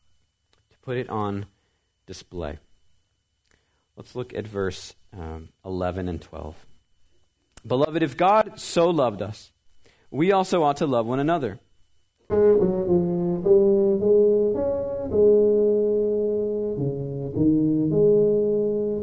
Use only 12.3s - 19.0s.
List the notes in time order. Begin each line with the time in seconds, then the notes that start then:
12.30 G#3
12.60 F#3
12.87 F3
13.44 G3
14.00 G#3
14.54 C#4
15.11 G#3
16.77 C#3
17.36 D#3
17.90 G#3